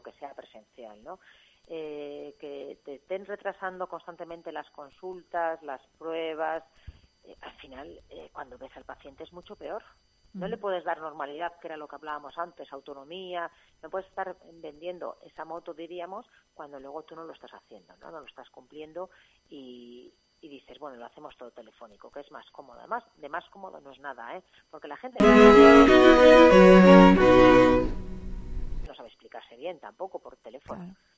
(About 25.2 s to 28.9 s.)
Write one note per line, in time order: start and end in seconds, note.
25.20 25.54 G#3
25.20 25.55 B3
25.20 25.85 G#4
25.20 25.87 E5
25.54 25.86 A#3
25.54 25.87 C#4
25.87 26.50 B3
25.87 26.02 D#4
25.87 26.16 F#4
25.87 26.50 D#5
26.02 26.19 E4
26.16 26.35 D#4
26.16 26.81 B4
26.35 26.50 E4
26.50 27.15 F#3
26.50 26.83 F#4
26.50 27.15 C#5
26.83 27.16 C#4
26.83 27.15 A#4
27.15 27.84 B2
27.15 27.86 D#4
27.15 27.80 F#4
27.15 27.85 B4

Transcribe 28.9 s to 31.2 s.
no sabe explicarse bien tampoco por teléfono.